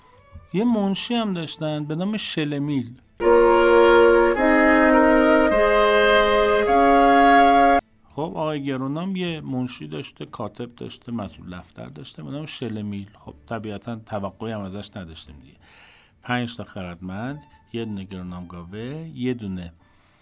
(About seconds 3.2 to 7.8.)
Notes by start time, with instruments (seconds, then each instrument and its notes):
3.20 bassoon A#3, clarinet F4, oboe A#4, flute C#5
4.34 bassoon C4, clarinet D#4, oboe G#4, flute D#5
4.93 oboe A#4
5.50 bassoon G#3, clarinet G#4, oboe C5
6.66 bassoon C#4, oboe C#5, flute F5